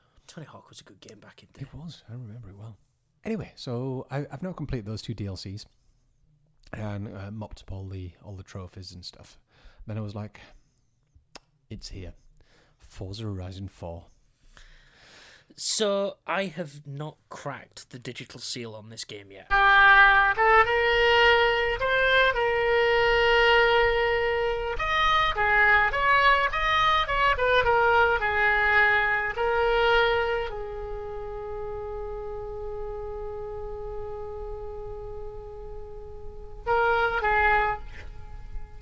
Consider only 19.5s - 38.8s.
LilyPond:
\new Staff \with { instrumentName = "oboe" } { \time 4/4 \tempo 4 = 105 g'4. a'8 ais'2 | c''4 ais'2.~ | ais'4~ ais'16 dis''4 gis'4 cis''8.~ | cis''16 dis''4 cis''8 b'8 ais'4 gis'8.~ |
gis'4~ gis'16 ais'2 gis'8.~ | gis'1~ | gis'1~ | gis'2 ais'4 gis'4 | }